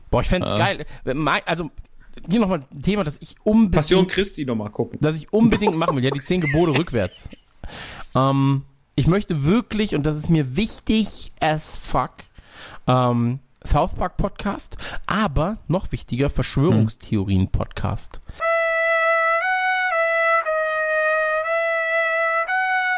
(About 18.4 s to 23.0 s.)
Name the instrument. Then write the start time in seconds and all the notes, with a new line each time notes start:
trumpet
18.40 E5
19.41 F#5
19.91 E5
20.44 D#5
21.43 E5
22.47 F#5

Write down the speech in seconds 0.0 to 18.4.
Boah, ich fände Ja. geil. Mein- Also, hier nochmal ein Thema, das ich unbedingt, Passion Christi nochmal gucken. das ich unbedingt machen will. Ja, die zehn Gebote rückwärts. Ähm, ich möchte wirklich, und das ist mir wichtig as fuck, ähm, South Park Podcast, aber noch wichtiger, Verschwörungstheorien Podcast.